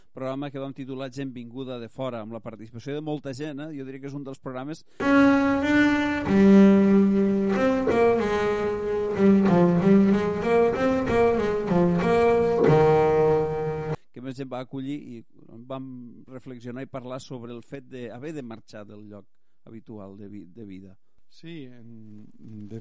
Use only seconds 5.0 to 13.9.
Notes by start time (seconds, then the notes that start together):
5.00 C#4
5.62 D4
6.26 G3
7.55 C4
7.90 A#3
8.19 G#3
9.15 G3
9.48 F3
9.81 G3
10.12 G#3
10.42 A#3
10.75 C4
11.08 A#3
11.37 G#3
11.68 F3
12.01 A#3
12.67 D#3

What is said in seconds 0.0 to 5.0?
programa que vam titular Gent vinguda de fora, amb la participació de molta gent. Eh? Jo diria que és un dels programes